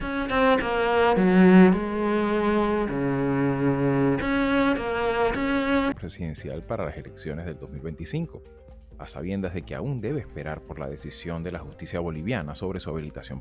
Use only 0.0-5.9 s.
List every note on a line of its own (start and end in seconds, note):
0.00 0.29 C#4
0.29 0.58 C4
0.61 1.16 A#3
1.16 1.72 F#3
1.72 2.88 G#3
2.89 4.19 C#3
4.21 4.76 C#4
4.76 5.34 A#3
5.34 5.92 C#4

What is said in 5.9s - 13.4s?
presidencial para las elecciones del 2025, a sabiendas de que aún debe esperar por la decisión de la justicia boliviana sobre su habilitación